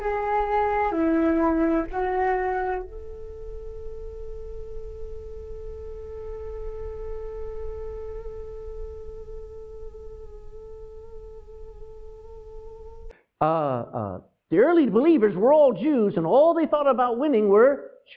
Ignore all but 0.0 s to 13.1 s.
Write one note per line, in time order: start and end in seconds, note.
0.00 0.91 G#4
0.91 1.85 E4
1.90 2.82 F#4
2.82 13.11 A4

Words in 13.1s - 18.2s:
uh, uh, the early believers were all Jews, and all they thought about winning were